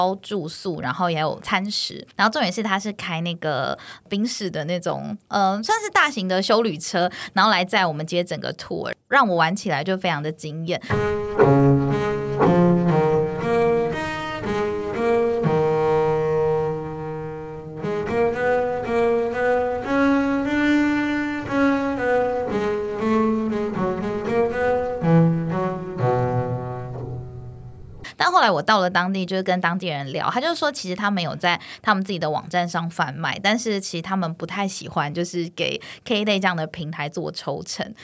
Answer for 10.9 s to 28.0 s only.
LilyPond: \new Staff \with { instrumentName = "double bass" } { \time 4/4 \tempo 4 = 119 gis4 cis4 gis4 f4 | dis4 ais4 dis'4 gis4 | ais4 dis2.~ | dis4.~ dis16 gis8 ais8 b4 ais16~ |
ais8. b4 cis'4~ cis'16 d'4~ | d'4 cis'4 b4 gis4 | a4 gis8 fis8 gis8 ais8 b4 | e4 fis4 b,2 | }